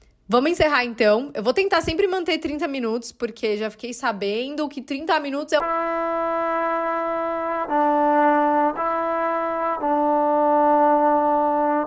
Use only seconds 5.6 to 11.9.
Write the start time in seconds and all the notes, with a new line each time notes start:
5.60 E4
7.69 D4
8.76 E4
9.80 D4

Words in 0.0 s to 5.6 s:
Vamos encerrar então. Eu vou tentar sempre manter 30 minutos, porque já fiquei sabendo que 30 minutos é